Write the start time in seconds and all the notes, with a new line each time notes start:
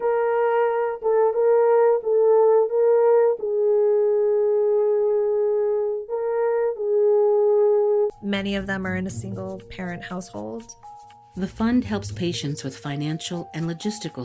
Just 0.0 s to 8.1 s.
0.00 A#4
1.02 A4
1.33 A#4
2.03 A4
2.69 A#4
3.39 G#4
6.08 A#4
6.76 G#4